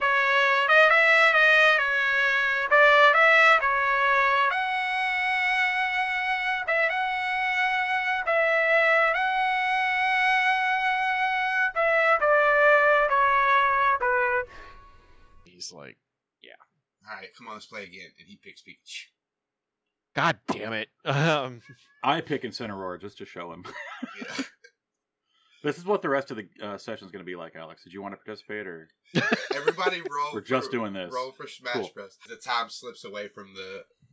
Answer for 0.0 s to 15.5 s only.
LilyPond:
\new Staff \with { instrumentName = "trumpet" } { \time 4/4 \tempo 4 = 133 cis''4. dis''8 e''4 dis''4 | cis''2 d''4 e''4 | cis''2 fis''2~ | fis''2~ fis''8. e''8 fis''8.~ |
fis''2~ fis''16 e''4.~ e''16~ | e''16 fis''2.~ fis''8.~ | fis''2 e''4 d''4~ | d''4 cis''2 b'4 | }